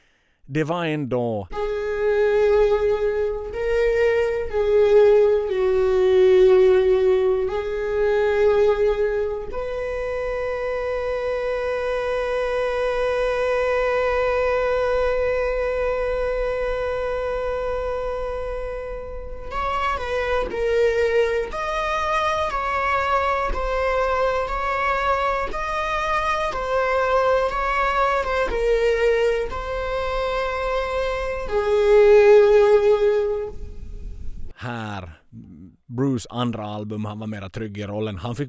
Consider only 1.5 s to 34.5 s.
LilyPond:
\new Staff \with { instrumentName = "viola" } { \time 4/4 \tempo 4 = 60 gis'2 ais'4 gis'4 | fis'2 gis'2 | b'1~ | b'1~ |
b'2 cis''8 b'8 ais'4 | dis''4 cis''4 c''4 cis''4 | dis''4 c''4 cis''8. c''16 ais'4 | c''2 gis'2 | }